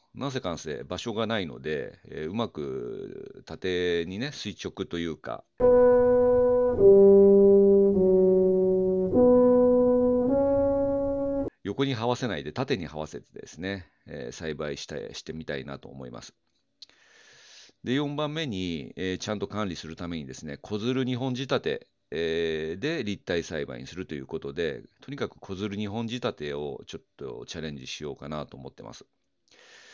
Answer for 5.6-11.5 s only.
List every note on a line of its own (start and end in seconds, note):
5.60 6.77 B3
6.78 7.93 G3
7.93 9.11 F#3
9.13 10.27 B3
10.27 11.45 C#4